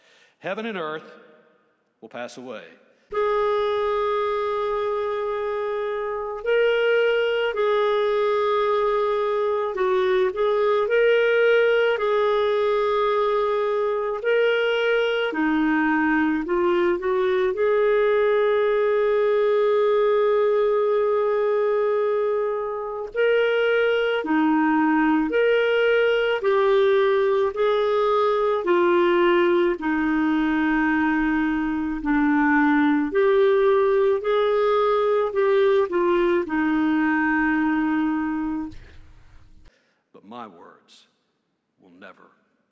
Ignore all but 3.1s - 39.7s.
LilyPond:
\new Staff \with { instrumentName = "clarinet" } { \time 4/4 \tempo 4 = 54 gis'2. ais'4 | gis'2 fis'8 gis'8 ais'4 | gis'2 ais'4 dis'4 | f'8 fis'8 gis'2.~ |
gis'2 ais'4 dis'4 | ais'4 g'4 gis'4 f'4 | dis'2 d'4 g'4 | gis'4 g'8 f'8 dis'2 | }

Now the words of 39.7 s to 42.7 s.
but my words will never